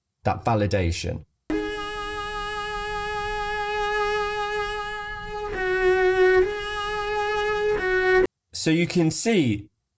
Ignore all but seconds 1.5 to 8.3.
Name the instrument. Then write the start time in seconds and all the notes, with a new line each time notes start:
cello
1.50 G#4
5.53 F#4
6.42 G#4
7.78 F#4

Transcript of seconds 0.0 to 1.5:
that validation.